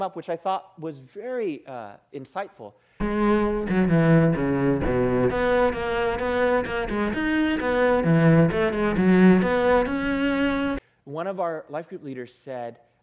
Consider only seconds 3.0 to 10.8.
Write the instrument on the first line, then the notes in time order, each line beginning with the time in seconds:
cello
3.00 G#3
3.69 F#3
3.88 E3
4.35 C#3
4.84 B2
5.30 B3
5.73 A#3
6.19 B3
6.65 A#3
6.89 G#3
7.13 D#4
7.60 B3
8.04 E3
8.51 A3
8.72 G#3
8.97 F#3
9.41 B3
9.86 C#4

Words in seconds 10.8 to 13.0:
one of our life group leaders said,